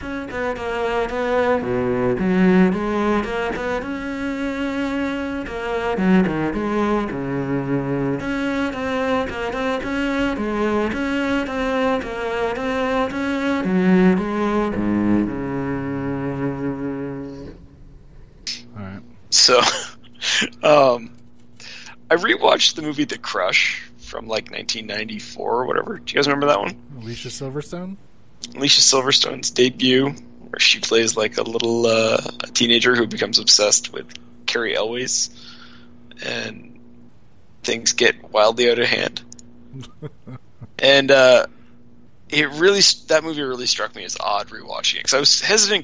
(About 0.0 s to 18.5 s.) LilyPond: \new Staff \with { instrumentName = "cello" } { \time 4/4 \tempo 4 = 110 cis'8 b8 ais4 b4 b,4 | fis4 gis4 ais8 b8 cis'4~ | cis'2 ais4 fis8 dis8 | gis4 cis2 cis'4 |
c'4 ais8 c'8 cis'4 gis4 | cis'4 c'4 ais4 c'4 | cis'4 fis4 gis4 gis,4 | cis1 | }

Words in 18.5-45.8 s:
All right. So, um, I rewatched the movie The Crush from like 1994 or whatever. Do you guys remember that one? Alicia Silverstone? Alicia Silverstone's debut, where she plays like a little uh, a teenager who becomes obsessed with Cary Elwes, and things get wildly out of hand. and uh, it really that movie really struck me as odd rewatching it because I was hesitant